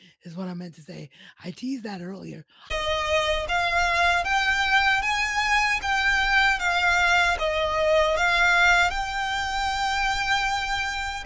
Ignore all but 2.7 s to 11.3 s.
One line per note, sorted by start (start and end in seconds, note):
2.70 3.46 D#5
3.48 4.24 F5
4.24 5.02 G5
5.02 5.80 G#5
5.82 6.59 G5
6.59 7.37 F5
7.38 8.16 D#5
8.17 8.90 F5
8.90 11.24 G5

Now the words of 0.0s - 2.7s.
is what I meant to say. I teased that earlier.